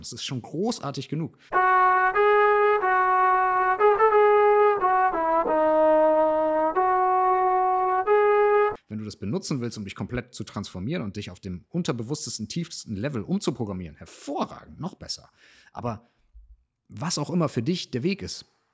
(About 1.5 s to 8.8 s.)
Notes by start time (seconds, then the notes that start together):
1.53 F#4
2.14 G#4
2.81 F#4
3.79 G#4
3.98 A4
4.11 G#4
4.80 F#4
5.13 E4
5.47 D#4
6.74 F#4
8.06 G#4